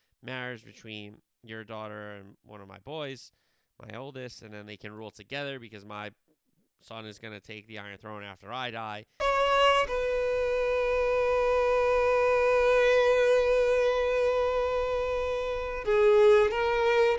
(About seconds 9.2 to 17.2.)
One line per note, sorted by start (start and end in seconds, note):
9.20 9.87 C#5
9.87 15.84 B4
15.84 16.51 G#4
16.51 17.17 A#4